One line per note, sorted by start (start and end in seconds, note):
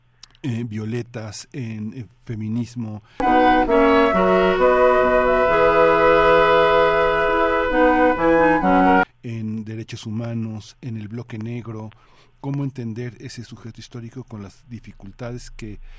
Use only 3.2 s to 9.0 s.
3.20 3.66 B2
3.20 3.66 D#4
3.20 3.65 B4
3.20 3.65 F#5
3.66 4.11 A#3
3.66 4.11 C#4
3.66 4.14 C#5
3.66 4.56 E5
4.12 4.57 F#3
4.12 5.46 F#4
4.12 4.59 A#4
4.57 4.99 B3
4.57 8.84 B4
4.57 5.25 D#5
4.99 5.44 B2
5.25 7.70 E5
5.48 7.27 E3
5.48 7.69 G#4
7.27 7.69 E4
7.69 8.14 B3
7.69 8.14 D#4
7.69 8.15 F#5
8.16 8.61 E3
8.16 8.36 E4
8.16 8.60 G#5
8.36 8.59 D#4
8.60 9.03 F#3
8.60 9.03 C#4
8.60 9.03 F#5
8.85 9.03 A#4